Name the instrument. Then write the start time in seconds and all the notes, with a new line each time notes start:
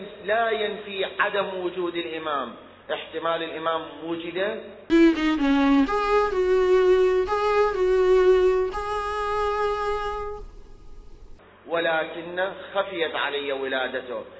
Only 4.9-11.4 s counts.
viola
4.90 E4
5.15 D#4
5.38 C#4
5.87 G#4
6.31 F#4
7.27 G#4
7.74 F#4
8.72 G#4